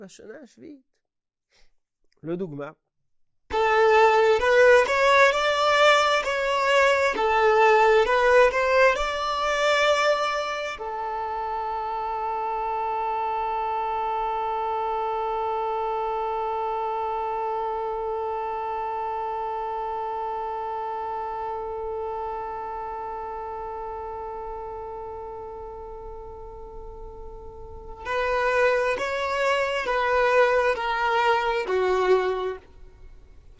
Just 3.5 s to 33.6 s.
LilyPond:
\new Staff \with { instrumentName = "violin" } { \time 4/4 \tempo 4 = 66 a'4 b'8 cis''8 d''4 cis''4 | a'4 b'8 c''8 d''2 | a'1~ | a'1~ |
a'1~ | a'1~ | a'2. b'4 | cis''4 b'4 ais'4 fis'4 | }